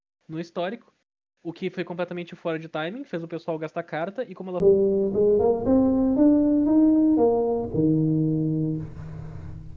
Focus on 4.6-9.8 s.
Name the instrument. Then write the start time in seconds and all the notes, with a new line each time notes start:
tuba
4.60 G3
5.13 G#3
5.39 A#3
5.65 C4
6.16 D4
6.65 D#4
7.17 A#3
7.73 D#3